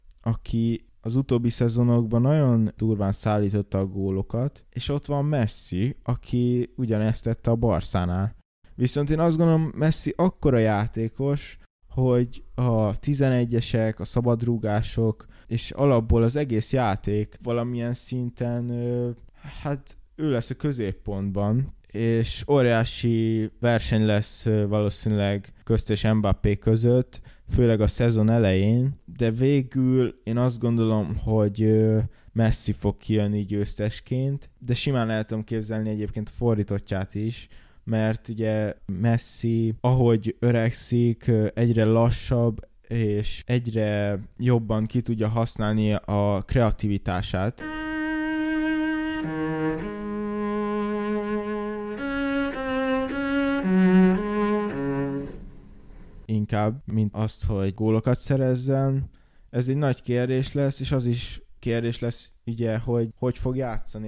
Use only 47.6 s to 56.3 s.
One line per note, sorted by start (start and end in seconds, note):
47.60 49.23 D#4
49.23 49.78 D#3
49.81 51.98 G#3
51.98 52.52 C#4
52.54 53.09 C4
53.11 53.63 C#4
53.63 54.15 F#3
54.15 54.70 G#3
54.71 55.26 C#3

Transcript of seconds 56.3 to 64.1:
inkább, mint azt, hogy gólokat szerezzen. Ez egy nagy kérdés lesz, és az is kérdés lesz ugye, hogy hogy fog játszani